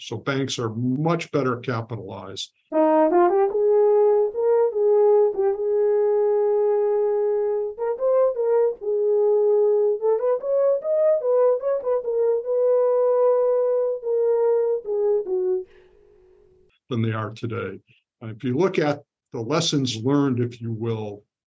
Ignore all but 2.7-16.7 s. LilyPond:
\new Staff \with { instrumentName = "horn" } { \time 4/4 \tempo 4 = 148 dis'4 f'8 g'8 gis'2 | ais'4 gis'4. g'8 gis'4~ | gis'1~ | gis'8 ais'8 c''4 ais'4 gis'4~ |
gis'2 a'8 b'8 cis''4 | dis''4 b'4 cis''8 b'8 ais'4 | b'1 | ais'2 gis'4 fis'4 | }